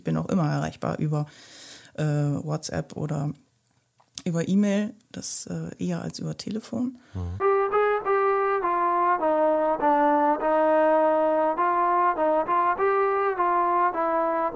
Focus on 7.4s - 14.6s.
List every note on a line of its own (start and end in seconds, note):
7.40 7.70 G4
7.71 8.01 G#4
8.05 8.62 G4
8.62 9.19 F4
9.19 9.79 D#4
9.80 10.39 D4
10.40 11.56 D#4
11.56 12.16 F4
12.16 12.45 D#4
12.46 12.76 F4
12.78 13.37 G4
13.37 13.93 F4
13.93 14.52 E4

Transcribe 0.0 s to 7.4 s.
Ich bin auch immer erreichbar über äh, WhatsApp oder über E-Mail, das äh, eher als über Telefon.